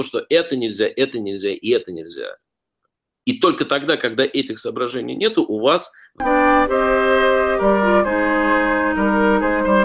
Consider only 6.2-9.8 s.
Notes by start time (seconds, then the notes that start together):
6.20 B3 D4 D5 G5
6.67 C4 G4 C5 D#5
7.58 G3 A#4 D5
7.82 F4
8.04 G#3 D#4 G#4 C5
8.96 G3 A#4
9.39 G#3 G#4 C5
9.64 G3 C5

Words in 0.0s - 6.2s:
что это нельзя, это нельзя и это нельзя. И только тогда, когда этих соображений нету, у вас в